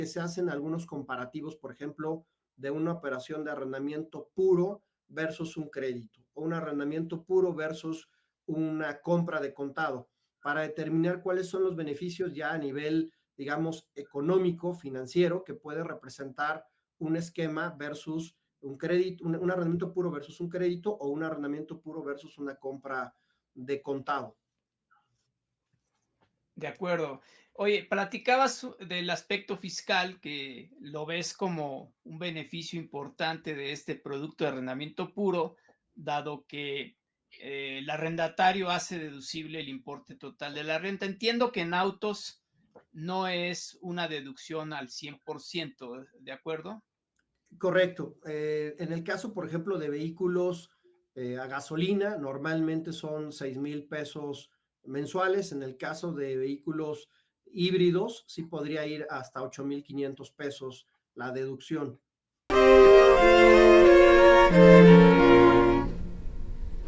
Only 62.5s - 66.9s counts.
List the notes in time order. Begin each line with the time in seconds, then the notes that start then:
62.50 C4 G4 C5 D#5
62.86 A#3
63.16 A3 F4 F5
63.53 D#5
63.84 A#3 C#5
64.17 A#4
64.49 F3 D#4 A4 C5
64.85 C#4 A#4
65.17 A#2 F4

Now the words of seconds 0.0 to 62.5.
se hacen algunos comparativos, por ejemplo, de una operación de arrendamiento puro versus un crédito o un arrendamiento puro versus una compra de contado para determinar cuáles son los beneficios ya a nivel, digamos, económico, financiero, que puede representar un esquema versus un crédito, un, arrendamiento puro versus un crédito o un arrendamiento puro versus una compra de contado. De acuerdo. Oye, platicabas del aspecto fiscal que lo ves como un beneficio importante de este producto de arrendamiento puro, dado que eh, el arrendatario hace deducible el importe total de la renta. Entiendo que en autos no es una deducción al 100%, ¿de acuerdo? Correcto. Eh, en el caso, por ejemplo, de vehículos eh, a gasolina, normalmente son 6 mil pesos mensuales. En el caso de vehículos híbridos, sí podría ir hasta 8.500 pesos la deducción.